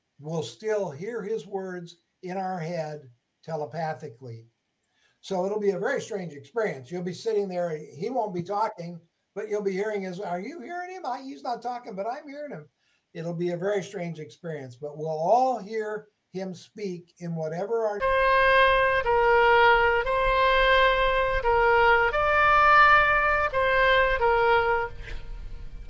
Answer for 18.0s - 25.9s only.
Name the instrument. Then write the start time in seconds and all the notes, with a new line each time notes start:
oboe
18.00 C5
19.04 A#4
20.05 C5
21.43 A#4
22.12 D5
23.52 C5
24.19 A#4